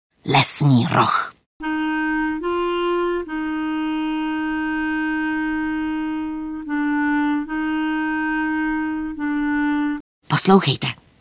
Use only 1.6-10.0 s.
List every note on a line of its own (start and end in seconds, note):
1.60 2.40 D#4
2.40 3.24 F4
3.25 6.63 D#4
6.65 7.45 D4
7.45 9.14 D#4
9.14 9.99 D4